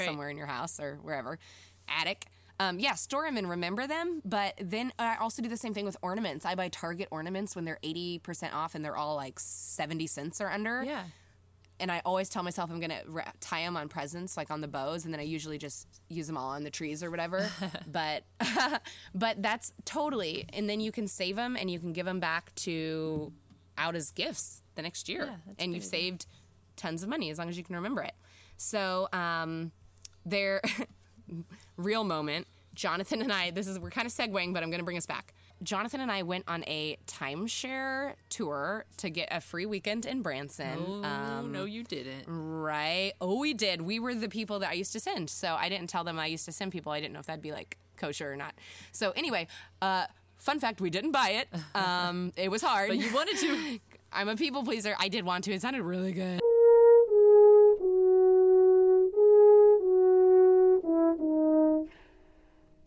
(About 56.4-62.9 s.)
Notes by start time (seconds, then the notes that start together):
56.40 A#4
57.07 G#4
57.79 F#4
59.12 G#4
59.79 F#4
60.83 E4
61.18 D#4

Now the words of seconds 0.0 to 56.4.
somewhere in your house or wherever, attic. Um, yeah, store them and remember them. But then I also do the same thing with ornaments. I buy Target ornaments when they're eighty percent off and they're all like seventy cents or under. Yeah. And I always tell myself I'm gonna ra- tie them on presents, like on the bows, and then I usually just use them all on the trees or whatever. but but that's totally, and then you can save them and you can give them back to out as gifts the next year, Yeah, and you've idea. saved tons of money as long as you can remember it. So um, there, real moment. Jonathan and I, this is, we're kind of segueing, but I'm going to bring us back. Jonathan and I went on a timeshare tour to get a free weekend in Branson. Oh, no, you didn't. Right. Oh, we did. We were the people that I used to send. So I didn't tell them I used to send people. I didn't know if that'd be like kosher or not. So anyway, uh, fun fact, we didn't buy it. Um, it was hard. But you wanted to. I'm a people pleaser. I did want to. It sounded really good.